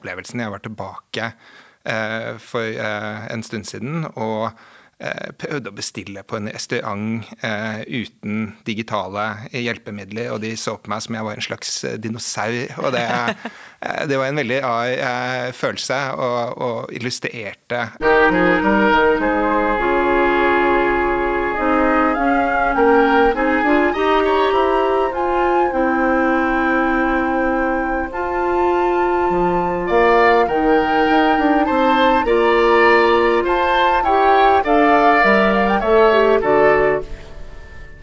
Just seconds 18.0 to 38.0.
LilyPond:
<<
  \new Staff \with { instrumentName = "flute" } { \time 4/4 \tempo 4 = 101 ais'2 c''4 cis''4~ | cis''2 dis''4 f''4 | g''4 gis''4 ais''2 | gis''4 g''2.~ |
g''4 a''2. | f''4 g''2 a''4 | ais''2 a''4 g''4 | f''4 e''8 f''16 g''16 e''4 d''4 | }
  \new Staff \with { instrumentName = "oboe" } { \time 4/4 g'8 gis'8 ais'4 gis'2~ | gis'1 | ais'4 gis'4 dis''8 cis''8 c''4~ | c''1~ |
c''1 | d''4 ais'2 c''4 | d''2 c''4 cis''4 | d''2 cis''4 a'4 | }
  \new Staff \with { instrumentName = "clarinet" } { \time 4/4 dis'2. f'4~ | f'2 dis'4 cis'4~ | cis'4 dis'8 f'8 g'2 | f'4 e'2.~ |
e'4 f'2.~ | f'4 dis'2. | f'2. g'4 | a'4 ais'4 a'8 g'8 fis'4 | }
  \new Staff \with { instrumentName = "bassoon" } { \time 4/4 dis8 f8 g8 dis8 gis4 cis4~ | cis2 c'4 cis'4 | ais4 c'8 d'8 dis'4 e'4 | f'4 c'2.~ |
c'4 f'2 f4 | ais4 dis4 dis'8 d'8 c'4 | ais2 f'4 e'4 | d'4 g4 a4 d4 | }
>>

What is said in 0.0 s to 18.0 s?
opplevelsen. Jeg var tilbake eh, for eh, en stund siden og prøvde å bestille på en restaurant uten digitale hjelpemidler, og de så på meg som jeg var en slags dinosaur. Og det, det var en veldig rar følelse, og, og illustrerte